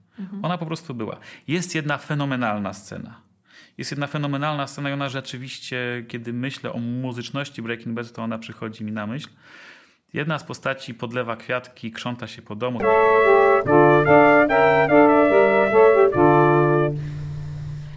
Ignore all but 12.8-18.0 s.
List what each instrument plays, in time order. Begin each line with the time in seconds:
12.80 tuba A3, saxophone A4 C#5, trumpet E5
13.22 saxophone G4
13.65 tuba D3, saxophone F4 A4, trumpet D5
14.03 tuba D4, saxophone A4 D5, trumpet F5
14.48 tuba C#4, saxophone A#4 E5, trumpet G5
14.88 tuba D4, saxophone A4 D5, trumpet F5
15.08 trumpet E5
15.28 tuba G3, saxophone A#4
15.70 tuba A3, saxophone A4 C#5
15.91 saxophone G4
16.11 tuba D3, saxophone F4 A4, trumpet D5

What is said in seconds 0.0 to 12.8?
Mhm. Ona po prostu była. Jest jedna fenomenalna scena jest jedna fenomenalna scena i ona rzeczywiście, kiedy myślę o muzyczności Breaking Bad, to ona przychodzi mi na myśl. Jedna z postaci podlewa kwiatki, krząta się po domu.